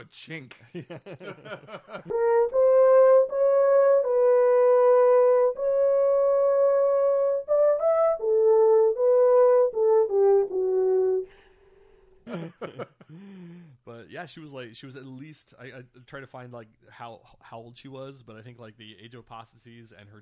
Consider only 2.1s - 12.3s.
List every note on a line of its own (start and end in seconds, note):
2.10 2.48 A#4
2.52 3.28 C5
3.29 4.03 C#5
4.03 5.55 B4
5.56 7.45 C#5
7.48 7.79 D5
7.79 8.17 E5
8.19 8.95 A4
8.95 9.71 B4
9.73 10.09 A4
10.09 10.46 G4
10.50 11.26 F#4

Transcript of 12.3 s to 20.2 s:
But yeah, she was like she was at least I, I tried to find like how how old she was, but I think like the age of apostates and her